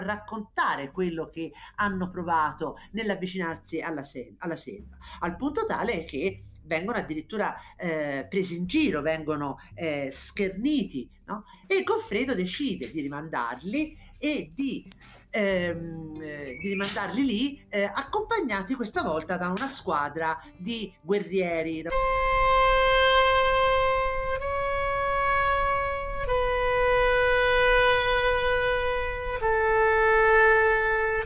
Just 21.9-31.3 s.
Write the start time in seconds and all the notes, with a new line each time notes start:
21.90 C5
24.40 C#5
26.27 B4
29.41 A4